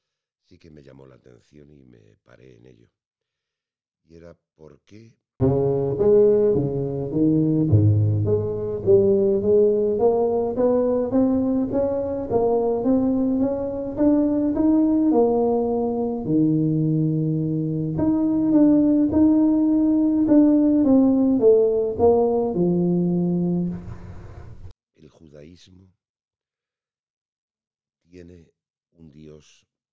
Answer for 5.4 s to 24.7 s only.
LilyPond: \new Staff \with { instrumentName = "tuba" } { \time 4/4 \tempo 4 = 105 cis4 gis4 cis4 dis4 | gis,4 gis4 g4 gis4 | ais4 b4 c'4 cis'4 | ais4 c'4 cis'4 d'4 |
dis'4 ais2 dis4~ | dis2 dis'4 d'4 | dis'2 d'4 c'4 | a4 ais4 f2 | }